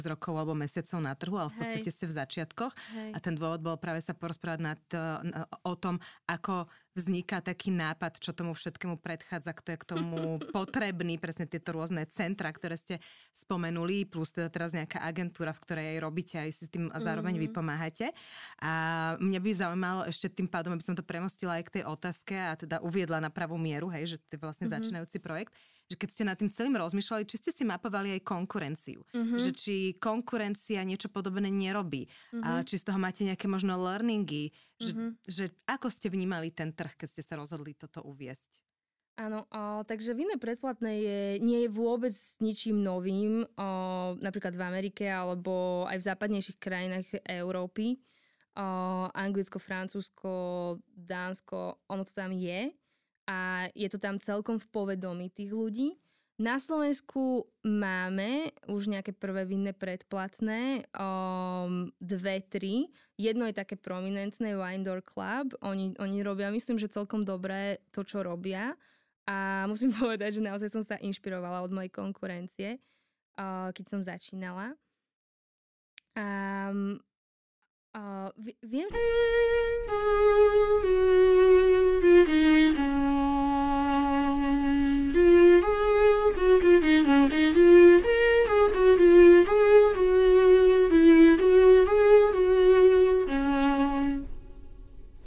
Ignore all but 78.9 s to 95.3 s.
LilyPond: \new Staff \with { instrumentName = "viola" } { \time 4/4 \tempo 4 = 125 ais'2 gis'2 | fis'2~ fis'8 f'8 dis'4 | cis'1~ | cis'4 f'4 gis'4. fis'8 |
f'8 dis'8 cis'8 dis'8 f'4 ais'4 | gis'8 fis'8 f'4 gis'4 fis'4~ | fis'4 e'4 fis'4 gis'4 | fis'2 cis'2 | }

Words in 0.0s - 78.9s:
x rokov alebo mesiacov na trhu, ale v podstate hej. ste v začiatkoch. Hej. A ten dôvod bol práve sa porozprávať nad, o tom, ako vzniká taký nápad, čo tomu všetkému predchádza, kto je k tomu potrebný, presne tieto rôzne centra, ktoré ste spomenuli, plus teda teraz nejaká agentúra, v ktorej aj robíte, aj si s tým zároveň mm-hmm. vypomáhate. A mňa by zaujímalo ešte tým pádom, aby som to premostila aj k tej otázke a teda uviedla na pravú mieru, hej, že to je vlastne mm-hmm. začínajúci projekt, že keď ste nad tým celým rozmýšľali, či ste si mapovali aj konkurenciu. Mm-hmm. Že či konkurencia niečo podobné nerobí. Mm-hmm. A či z toho máte nejaké možno learningy. Že, mm-hmm. že ako ste vnímali ten trh, keď ste sa rozhodli toto uviesť? Áno, o, takže vinné predplatné je, nie je vôbec ničím novým, o, napríklad v Amerike alebo aj v západnejších krajinách Európy. O, Anglicko, Francúzsko, Dánsko, ono to tam je a je to tam celkom v povedomí tých ľudí. Na Slovensku máme už nejaké prvé vinné predplatné, um, dve, tri. Jedno je také prominentné, Wine Door Club. Oni, oni robia, myslím, že celkom dobré to, čo robia. A musím povedať, že naozaj som sa inšpirovala od mojej konkurencie, uh, keď som začínala. Um, Uh, viem,